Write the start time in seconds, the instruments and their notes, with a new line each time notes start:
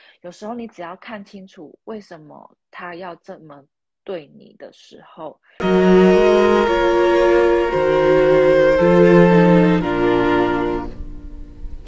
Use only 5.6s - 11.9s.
5.60 cello F#3, viola F#4, violin A#4 D#5
6.15 cello G#3
6.67 cello A#3, viola F4, violin C#5
7.67 viola F#4, violin C5
7.74 cello D#3
8.76 cello F3, viola F4, violin A4
9.29 viola D#4
9.80 cello A#2, viola D4, violin F4 A#4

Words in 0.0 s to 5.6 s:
有时候你只要看清楚为什么他要这么对你的时候，